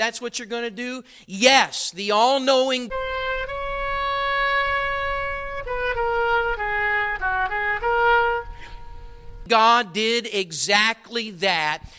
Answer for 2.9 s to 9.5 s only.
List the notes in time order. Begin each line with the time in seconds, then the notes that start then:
2.90 C5
3.47 C#5
5.66 B4
5.95 A#4
6.57 G#4
7.20 F#4
7.49 G#4
7.81 A#4